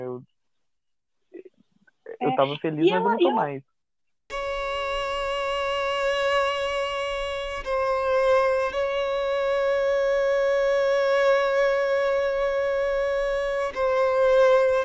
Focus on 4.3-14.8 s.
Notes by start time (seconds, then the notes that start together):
4.30 C#5
7.64 C5
8.72 C#5
13.74 C5